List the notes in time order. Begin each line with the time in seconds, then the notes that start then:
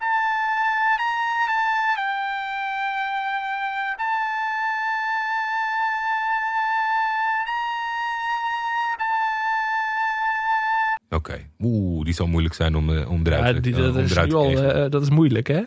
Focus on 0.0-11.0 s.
0.00 A5
0.98 A#5
1.48 A5
1.96 G5
3.98 A5
7.46 A#5
8.99 A5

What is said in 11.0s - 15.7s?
Oké. Oeh, die zal moeilijk zijn om, eh, om eruit, Ja, die- eh, dat, om is eruit te krijgen. eh, dat is moeilijk, hè?